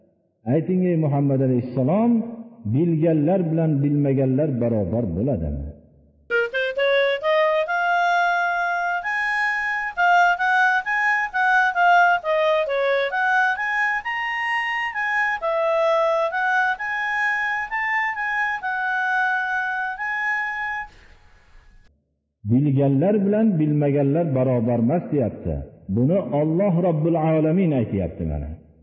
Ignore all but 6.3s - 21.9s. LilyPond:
\new Staff \with { instrumentName = "clarinet" } { \time 4/4 \tempo 4 = 132 ais'8 c''8 cis''4 dis''4 f''4~ | f''2 gis''2 | f''4 fis''4 gis''4 fis''4 | f''4 dis''4 cis''4 fis''4 |
gis''4 ais''2 gis''4 | e''2 fis''4 gis''4~ | gis''4 a''4 gis''4 fis''4~ | fis''2 gis''2 | }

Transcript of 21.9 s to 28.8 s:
bilganlar bilan bilmaganlar barobar emas deyapti buni olloh robbil alamin aytyapti mana